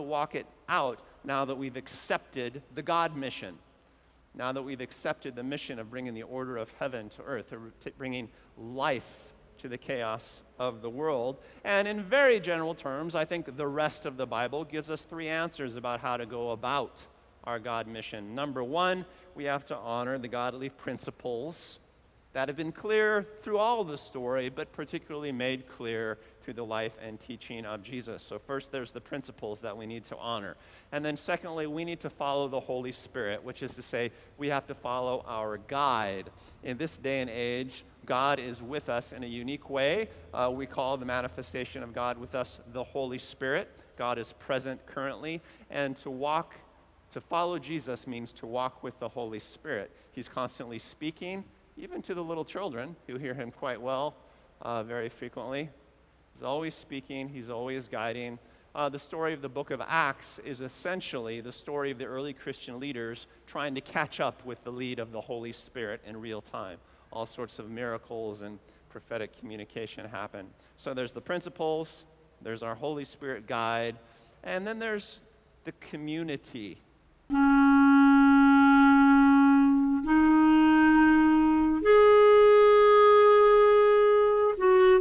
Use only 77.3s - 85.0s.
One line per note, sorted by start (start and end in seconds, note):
77.30 80.03 C#4
80.03 81.81 D#4
81.81 84.54 G#4
84.57 85.00 F#4